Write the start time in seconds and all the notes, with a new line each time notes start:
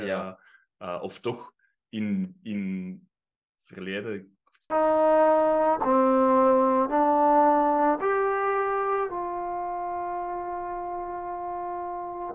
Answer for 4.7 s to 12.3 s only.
4.70 D#4
5.84 C4
6.89 D4
8.01 G4
9.09 F4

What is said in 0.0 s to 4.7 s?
Ja. Of toch in, in verleden ik